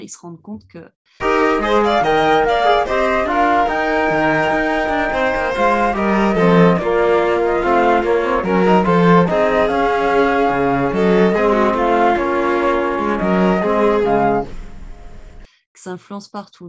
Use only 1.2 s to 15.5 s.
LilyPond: <<
  \new Staff \with { instrumentName = "flute" } { \time 4/4 \tempo 4 = 145 dis''4. f''8 g''4 f''4 | dis''4 f''4 g''2~ | g''2~ g''8 f''4 dis''8~ | dis''4. d''4. dis''8 f''8~ |
f''8 cis''4 ais'4 c''4 dis''8~ | dis''8 f''2. dis''8~ | dis''4. f''4 cis''4.~ | cis''4 dis''2 f''4 | }
  \new Staff \with { instrumentName = "violin" } { \time 4/4 ais'4 c''8 d''8 dis''4 d''4 | c''4 ais'2.~ | ais'4. c''2 ais'8~ | ais'8 a'4 f'2~ f'8~ |
f'4. ais'4 a'4 gis'8~ | gis'2.~ gis'8 a'8~ | a'8 gis'8 fis'8 f'2~ f'8~ | f'4 ais'4 gis'2 | }
  \new Staff \with { instrumentName = "trombone" } { \time 4/4 g'4 gis'4 ais'4. gis'8 | g'4 f'4 dis'2~ | dis'2~ dis'8 f'4 g'8~ | g'8 c'4 ais2 c'8~ |
c'8 ais8 c'8 cis'8 dis'8 f'4 dis'8~ | dis'8 cis'2.~ cis'8~ | cis'8 c'2 cis'4.~ | cis'2 c'4 gis4 | }
  \new Staff \with { instrumentName = "cello" } { \time 4/4 dis'4 gis4 dis4 ais4 | c'4 d'4 dis'4 dis4 | dis'4 d'8 c'8 ais8 gis4 g8~ | g8 f4 ais2 a8~ |
a8 ais4 fis4 f4 c'8~ | c'8 cis'2 cis4 fis8~ | fis8 gis4 a4 ais4.~ | ais8 gis8 fis4 gis4 cis4 | }
>>